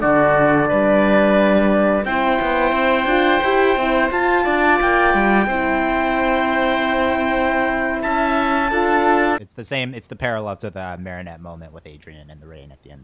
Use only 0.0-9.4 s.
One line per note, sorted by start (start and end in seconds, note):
0.00 0.71 D3
0.00 2.05 D4
0.00 0.68 F#4
0.00 2.05 D5
0.68 2.04 G3
0.68 2.04 B4
2.04 2.38 C4
2.04 3.07 E4
2.04 4.43 C5
2.04 4.09 G5
2.41 2.71 B3
2.71 3.05 C4
3.05 3.39 D4
3.05 3.41 F4
3.42 3.76 E4
3.42 3.77 G4
3.76 4.10 C4
3.76 4.11 E4
4.11 5.48 F4
4.11 4.46 F4
4.11 4.79 A5
4.43 4.80 D4
4.43 5.45 D5
4.80 5.13 A#3
4.80 8.02 G5
5.13 5.46 G3
5.46 8.02 C4
5.46 8.71 E4
5.46 8.03 C5
8.02 8.71 C#4
8.02 8.70 E5
8.02 9.38 A5
8.70 9.38 D4
8.70 9.38 F4
8.70 9.38 A4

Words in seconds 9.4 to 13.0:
It's the same. It's the parallel to the Marinette moment with Adrien in the rain at the end